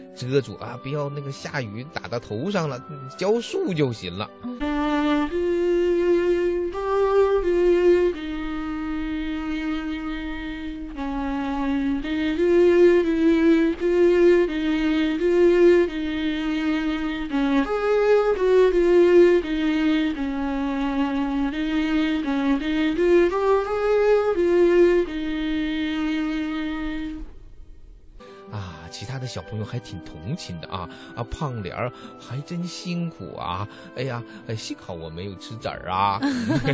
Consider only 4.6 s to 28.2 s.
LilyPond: \new Staff \with { instrumentName = "viola" } { \time 4/4 \tempo 4 = 85 d'4 f'2 g'4 | f'4 dis'2.~ | dis'4 cis'4. dis'8 f'4 | e'4 f'4 dis'4 f'4 |
dis'2 cis'8 gis'4 fis'8 | f'4 dis'4 cis'2 | dis'4 cis'8 dis'8 f'8 g'8 gis'4 | f'4 dis'2. | }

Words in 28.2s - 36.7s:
啊，其他的小朋友还挺同情的啊啊，胖脸儿还真辛苦啊！哎呀，幸好我没有吃籽儿啊。